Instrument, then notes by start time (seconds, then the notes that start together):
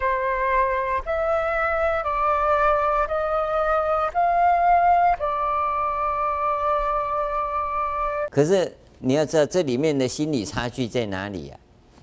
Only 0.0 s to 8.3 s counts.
flute
0.00 C5
1.05 E5
2.03 D5
3.07 D#5
4.13 F5
5.18 D5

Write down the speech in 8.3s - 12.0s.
可是你要知道这里面的心理差距在哪里呀、